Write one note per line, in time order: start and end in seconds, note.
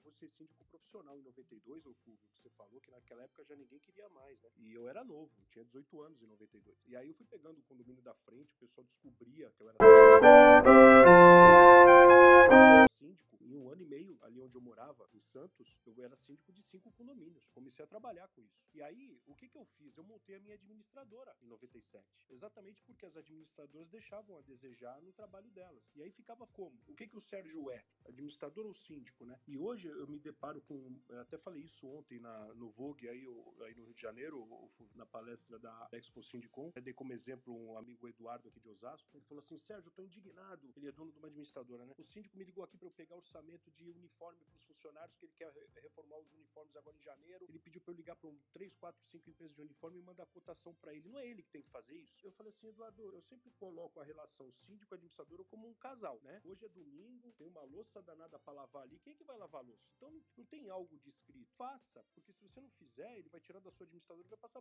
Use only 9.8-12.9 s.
9.80 10.21 A3
9.80 10.21 E4
9.80 10.21 C5
9.80 10.22 C5
10.21 10.62 B3
10.21 10.64 D4
10.21 10.64 D5
10.21 10.63 G5
10.64 11.04 C4
10.64 11.03 G4
10.64 12.69 C5
10.64 11.06 E5
11.03 11.45 F3
11.03 12.47 F4
11.03 11.86 A5
11.46 12.49 F4
11.86 12.07 G5
12.08 12.49 G#5
12.50 12.87 C4
12.50 12.87 D#4
12.50 12.87 G5
12.69 12.87 A#4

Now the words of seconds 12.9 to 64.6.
síndico, em um ano e meio, ali onde eu morava, em Santos, Eu era síndico de cinco condomínios. Comecei a trabalhar com isso. E aí, o que que eu fiz? Eu montei a minha administradora em 97. Exatamente porque as administradoras deixavam a desejar no trabalho delas. E aí ficava como? O que que o Sérgio é? Administrador ou síndico, né? E hoje eu me deparo com. Eu até falei isso ontem na, no Vogue, aí, aí no Rio de Janeiro, na palestra da Expo Sindicom. Eu dei como exemplo um amigo Eduardo aqui de Osasco. Ele falou assim: Sérgio, eu tô indignado. Ele é dono de uma administradora, né? O síndico me ligou aqui para eu pegar orçamento de uniforme para os funcionários que ele quer reformar os uniformes agora em janeiro. Ele pediu para eu ligar para um 3, 4, 5 empresas de uniforme e mandar cotação para ele. Não é ele que tem que fazer isso? Eu falei assim, Eduardo, eu sempre coloco a relação síndico-administrador como um casal, né? Hoje é domingo, tem uma louça danada para lavar ali. Quem é que vai lavar a louça? Então não, não tem algo de escrito. Faça, porque se você não fizer, ele vai tirar da sua administradora e vai passar